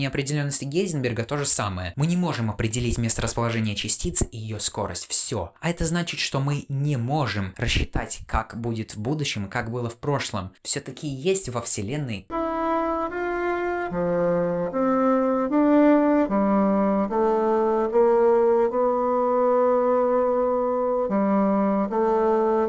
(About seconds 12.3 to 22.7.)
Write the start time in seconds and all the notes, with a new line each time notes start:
12.30 E4
13.10 F4
13.90 F3
14.71 C4
15.49 D4
16.28 G3
17.09 A3
17.91 A#3
18.69 B3
21.09 G3
21.89 A3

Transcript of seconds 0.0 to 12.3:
неопределенности Гейзенберга то же самое. Мы не можем определить месторасположение частицы и ее скорость. Все. А это значит, что мы не можем рассчитать, как будет в будущем, как было в прошлом. Все-таки есть во Вселенной